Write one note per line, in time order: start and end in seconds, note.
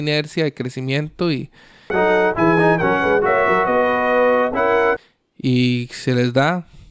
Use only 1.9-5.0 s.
1.90 2.34 F#3
1.90 2.35 D#4
1.90 2.36 A4
1.90 2.33 F#5
2.35 2.80 E3
2.35 2.57 E4
2.35 2.78 G#4
2.35 2.78 G#5
2.57 2.79 D#4
2.78 3.02 F#3
2.78 3.21 C#4
2.78 3.00 A#4
2.78 3.21 F#5
3.00 3.24 G#3
3.00 3.22 B4
3.21 3.47 A#3
3.21 4.51 F#4
3.21 3.46 C#5
3.21 3.65 E5
3.46 3.66 F#3
3.46 3.65 A#4
3.65 4.53 B3
3.65 4.52 B4
3.65 4.52 D#5
4.53 4.96 C#4
4.53 4.97 E4
4.53 4.97 A#4
4.53 4.97 F#5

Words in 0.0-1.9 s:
inercia de crecimiento y,